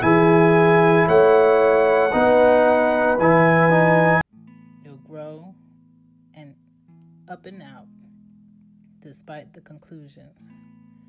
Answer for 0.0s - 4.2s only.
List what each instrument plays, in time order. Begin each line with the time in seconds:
0.00 tuba E3, trombone E4, horn G#4, trumpet G#5
1.07 tuba A3, horn C#5, trumpet F#5
2.12 tuba B3, trombone D#4, horn B4
3.18 tuba E3, trombone E4, trumpet G#5
3.70 trombone D#4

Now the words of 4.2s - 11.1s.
You'll grow and up and out despite the conclusions